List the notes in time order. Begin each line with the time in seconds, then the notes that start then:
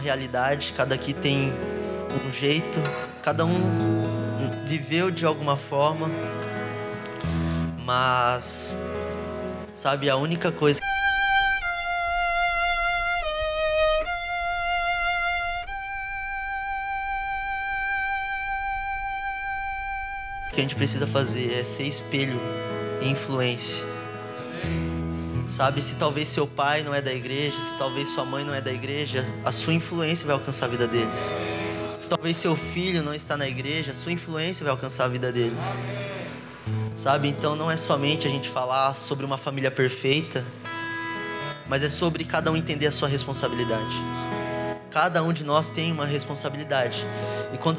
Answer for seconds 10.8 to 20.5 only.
10.80 G5
11.61 F5
13.22 D#5
14.05 F5
15.66 G5